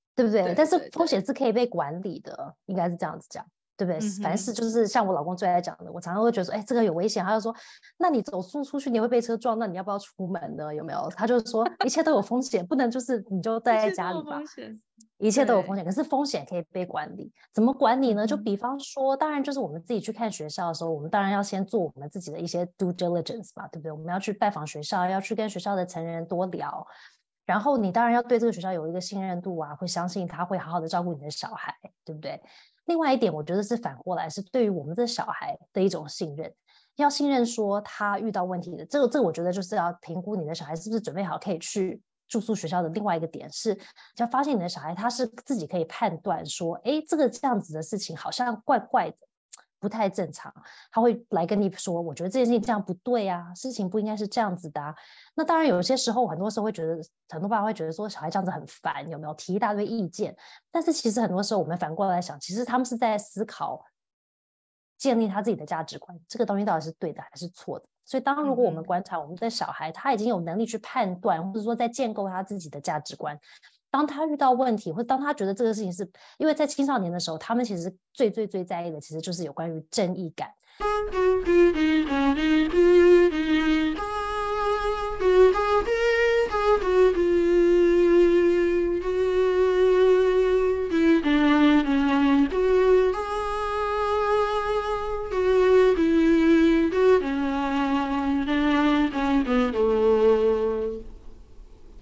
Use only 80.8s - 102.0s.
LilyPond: \new Staff \with { instrumentName = "viola" } { \time 4/4 \tempo 4 = 95 gis'8 fis'8 f'8 dis'8 cis'8 dis'8 f'4 | dis'4 gis'2 fis'8 gis'8 | ais'4 gis'8 fis'8 f'2~ | f'4 fis'2. |
e'8 d'4 cis'4 fis'4 gis'8~ | gis'2. fis'4 | e'4. fis'8 cis'2 | d'4 cis'8 b8 a2 | }